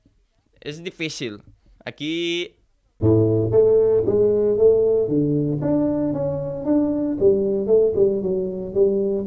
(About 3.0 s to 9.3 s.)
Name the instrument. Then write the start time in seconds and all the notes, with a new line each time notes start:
tuba
3.00 A2
3.51 A3
4.06 G#3
4.57 A3
5.08 D3
5.61 D4
6.13 C#4
6.65 D4
7.20 G3
7.66 A3
7.95 G3
8.22 F#3
8.74 G3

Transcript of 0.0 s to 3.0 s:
És difícil. Aquí